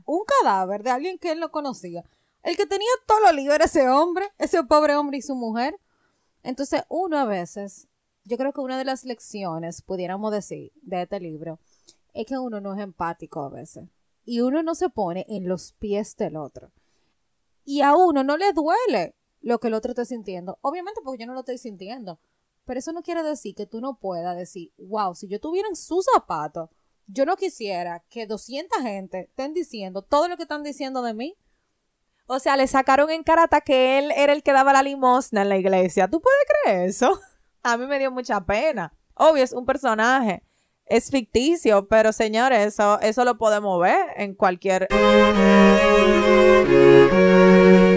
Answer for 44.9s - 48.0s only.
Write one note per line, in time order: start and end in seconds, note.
44.90 45.35 G#3
44.90 45.33 G#4
44.90 45.33 C5
44.90 46.67 D#5
45.35 45.78 G3
45.35 45.79 A#4
45.35 46.20 C#5
45.78 46.63 G#3
45.78 46.01 G#4
46.01 46.12 F#4
46.13 46.22 F4
46.20 46.65 F#4
46.20 46.64 C5
46.63 47.08 C#3
46.63 47.09 F4
46.63 47.11 G#4
46.70 47.97 C#5
47.11 47.97 F#3
47.11 47.97 F#4
47.11 47.97 A#4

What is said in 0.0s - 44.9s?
un cadáver de alguien que él no conocía. El que tenía todo lo libre ese hombre, ese pobre hombre y su mujer. Entonces, uno a veces, yo creo que una de las lecciones, pudiéramos decir, de este libro, es que uno no es empático a veces. Y uno no se pone en los pies del otro. Y a uno no le duele lo que el otro está sintiendo. Obviamente porque yo no lo estoy sintiendo. Pero eso no quiere decir que tú no puedas decir, wow, si yo tuviera en sus zapatos, yo no quisiera que 200 gente estén diciendo todo lo que están diciendo de mí. O sea, le sacaron en carata que él era el que daba la limosna en la iglesia. ¿Tú puedes creer eso? A mí me dio mucha pena. Obvio, es un personaje. Es ficticio, pero señores, eso, eso lo podemos ver en cualquier